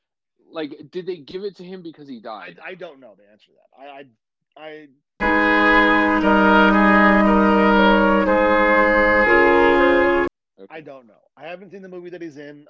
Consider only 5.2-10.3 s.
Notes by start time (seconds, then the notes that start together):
5.20 G#3 D#4 G#4 B4
6.21 G3 A#4 D#5
6.72 G#4
7.26 A#4
7.75 C#5
8.26 G#3 G#4 C5
9.25 C#3 F4 A#4
9.79 C5
10.03 C#5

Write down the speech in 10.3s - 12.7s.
Okay. I don't know. I haven't seen the movie that he's in.